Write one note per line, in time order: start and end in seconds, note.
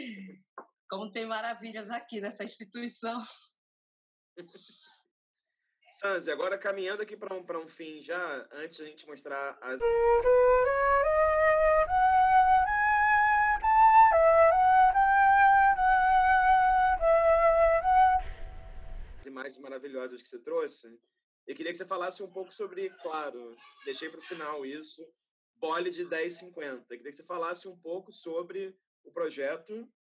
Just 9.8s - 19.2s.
9.80 10.21 A#4
10.23 10.64 B4
10.64 11.03 C#5
11.03 11.85 D#5
11.86 12.65 F#5
12.65 13.58 G#5
13.62 14.12 A5
14.12 14.51 E5
14.51 14.92 F#5
14.93 15.75 G5
15.75 16.98 F#5
16.99 17.80 E5
17.80 18.22 F#5